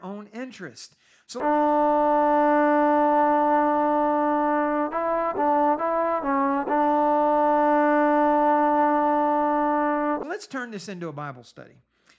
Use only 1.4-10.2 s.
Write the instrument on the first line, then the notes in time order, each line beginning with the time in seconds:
trombone
1.40 D4
4.91 E4
5.36 D4
5.78 E4
6.22 C#4
6.68 D4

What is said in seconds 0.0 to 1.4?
own interest. So